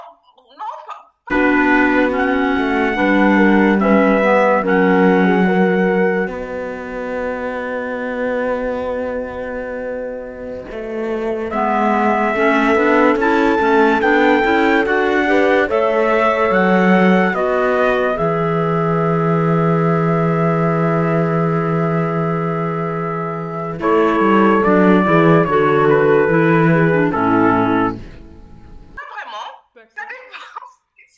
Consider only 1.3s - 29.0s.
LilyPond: <<
  \new Staff \with { instrumentName = "trumpet" } { \time 4/4 \tempo 4 = 72 b'4 fis''2 e''4 | fis''2 dis''2~ | dis''1~ | dis''16 e''2 a''4 g''8.~ |
g''16 fis''4 e''4 fis''4 dis''8.~ | dis''16 e''2.~ e''8.~ | e''2. cis''4 | d''4 cis''8 b'4. a'4 | }
  \new Staff \with { instrumentName = "horn" } { \time 4/4 fis'2 b'8 ais'8 b'4 | ais'8. gis'16 ais'4 b'2~ | b'1~ | b'4~ b'16 a'2~ a'8.~ |
a'8. b'8 cis''2 b'8.~ | b'1~ | b'2. a'4~ | a'8 gis'8 a'4. gis'8 e'4 | }
  \new Staff \with { instrumentName = "clarinet" } { \time 4/4 d'4 cis'4 d'4 cis'8 b8 | cis'4 fis'2.~ | fis'1~ | fis'16 b4 cis'8 d'8 e'8 cis'8 d'8 e'16~ |
e'16 fis'8 g'8 a'2 fis'8.~ | fis'16 gis'2.~ gis'8.~ | gis'2. e'4 | d'8 e'8 fis'4 e'8. d'16 cis'4 | }
  \new Staff \with { instrumentName = "cello" } { \time 4/4 b4. a8 g2 | fis2 b2~ | b2.~ b16 a8.~ | a16 gis4 a8 b8 cis'8 a8 b8 cis'16~ |
cis'16 d'4 a4 fis4 b8.~ | b16 e2.~ e8.~ | e2. a8 g8 | fis8 e8 d4 e4 a,4 | }
>>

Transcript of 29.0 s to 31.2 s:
vraiment. Ça dépend.